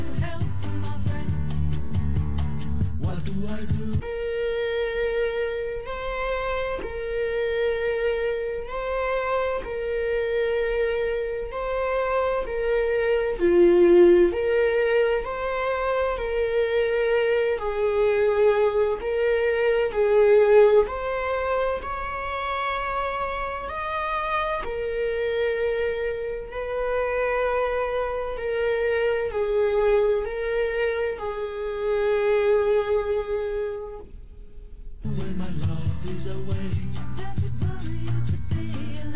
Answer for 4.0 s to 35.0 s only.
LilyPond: \new Staff \with { instrumentName = "viola" } { \time 4/4 \tempo 4 = 64 ais'2 c''4 ais'4~ | ais'4 c''4 ais'2 | c''4 ais'4 f'4 ais'4 | c''4 ais'4. gis'4. |
ais'4 gis'4 c''4 cis''4~ | cis''4 dis''4 ais'2 | b'2 ais'4 gis'4 | ais'4 gis'2. | }